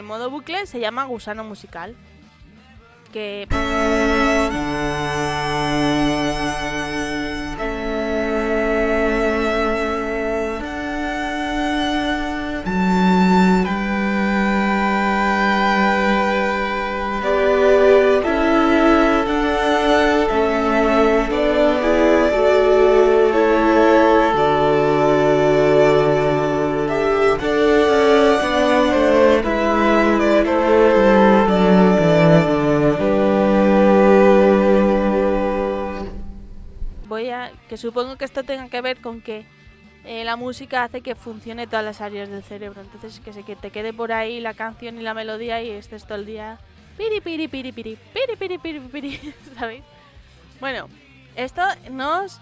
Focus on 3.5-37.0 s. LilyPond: <<
  \new Staff \with { instrumentName = "violin" } { \time 4/4 \tempo 4 = 59 e''4 fis''2. | e''2. fis''4~ | fis''4 a''4 g''2~ | g''4. d''4 e''4 fis''8~ |
fis''8 e''4 d''2 cis''8~ | cis''8 d''2~ d''8 e''8 fis''8~ | fis''4. e''8. d''16 c''4 d''8~ | d''4 b'2. | }
  \new Staff \with { instrumentName = "violin" } { \time 4/4 a'1~ | a'1~ | a'2 b'2~ | b'2~ b'8 a'4.~ |
a'2 gis'8 a'4.~ | a'2.~ a'8 d''8~ | d''4 c''8 b'4 a'4.~ | a'4 g'2. | }
  \new Staff \with { instrumentName = "viola" } { \time 4/4 cis'4 d'2. | cis'2. d'4~ | d'1~ | d'4. g'4 e'4 d'8~ |
d'8 cis'4 d'8 e'8 fis'4 e'8~ | e'8 fis'2~ fis'8 g'8 a'8~ | a'8 d'4 e'2 d'8~ | d'1 | }
  \new Staff \with { instrumentName = "cello" } { \time 4/4 a4 d2. | a2. d'4~ | d'4 fis4 g2~ | g4. b4 cis'4 d'8~ |
d'8 a4 b4 a4.~ | a8 d2. d'8 | cis'8 b8 a8 gis4 a8 g8 fis8 | e8 d8 g2. | }
>>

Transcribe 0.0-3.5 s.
modo bucle se llama gusano musical. Que